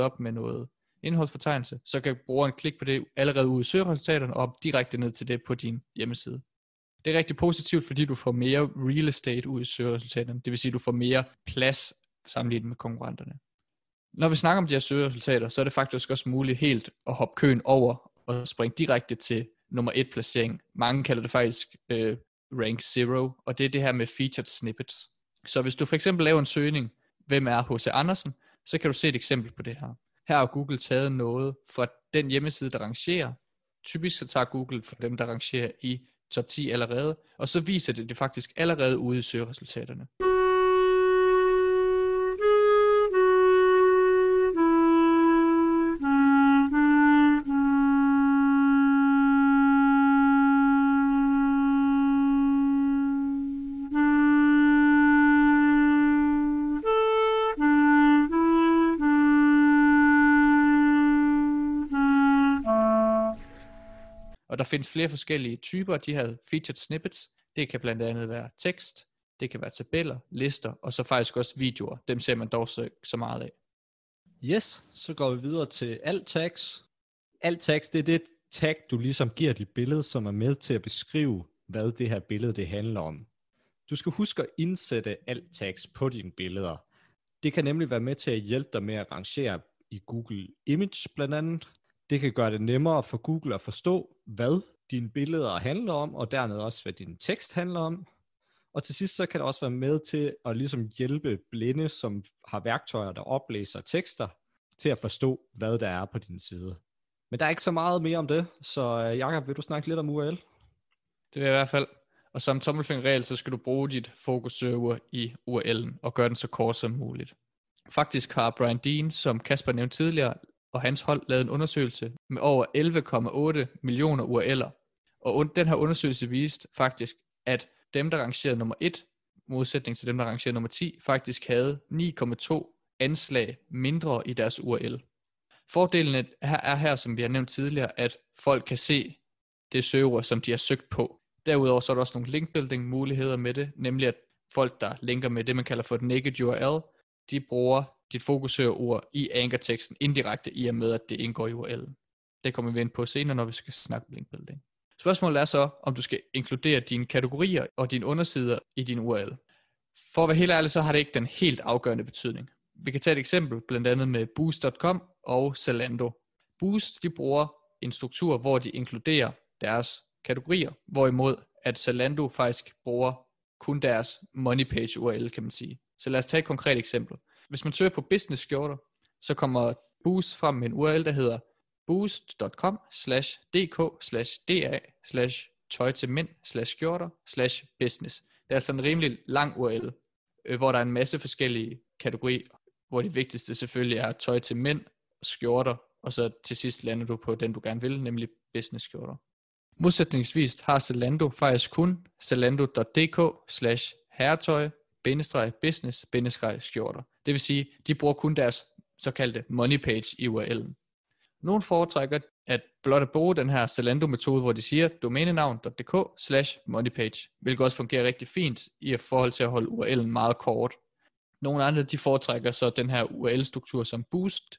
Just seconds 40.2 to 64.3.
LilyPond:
\new Staff \with { instrumentName = "clarinet" } { \time 4/4 \tempo 4 = 83 fis'2. gis'4 | fis'2 e'2 | cis'4 d'4 cis'2~ | cis'1~ |
cis'2. d'4~ | d'2. a'4 | d'4 e'4 d'2~ | d'2 cis'4 a4 | }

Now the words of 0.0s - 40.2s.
op med noget indholdsfortegnelse, så kan brugeren klikke på det allerede ude i søgeresultaterne og op direkte ned til det på din hjemmeside. Det er rigtig positivt, fordi du får mere real estate ud i søgeresultaterne. Det vil sige, at du får mere plads sammenlignet med konkurrenterne. Når vi snakker om de her søgeresultater, så er det faktisk også muligt helt at hoppe køen over og springe direkte til nummer et placering. Mange kalder det faktisk øh, rank 0, og det er det her med featured snippets. Så hvis du for eksempel laver en søgning, hvem er H.C. Andersen, så kan du se et eksempel på det her. Her har Google taget noget fra den hjemmeside, der rangerer. Typisk så tager Google for dem, der rangerer i top 10 allerede, og så viser det det faktisk allerede ude i søgeresultaterne.